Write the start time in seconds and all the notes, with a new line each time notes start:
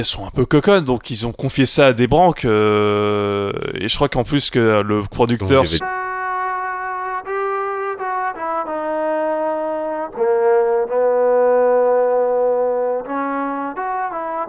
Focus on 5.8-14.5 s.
5.80 F#4
7.25 G4
7.98 F#4
8.35 E4
8.66 D#4
10.16 A#3
10.87 B3
13.05 C#4
13.76 F#4
14.11 E4